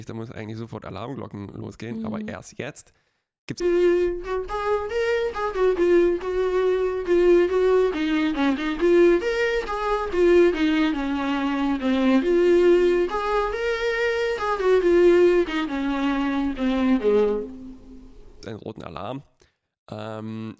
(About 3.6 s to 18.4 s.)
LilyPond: \new Staff \with { instrumentName = "viola" } { \time 4/4 \tempo 4 = 139 f'4. fis'8 gis'4 ais'4 | gis'8 fis'8 f'4 fis'2 | f'4 fis'4 dis'4 cis'8 dis'8 | f'4 ais'4 gis'4 f'4 |
dis'4 cis'2 c'4 | f'2 gis'4 ais'4~ | ais'4 gis'8 fis'8 f'4. dis'8 | cis'2 c'4 gis4 | }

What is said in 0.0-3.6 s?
da muss eigentlich sofort Alarmglocken losgehen, mhm. aber erst jetzt gibt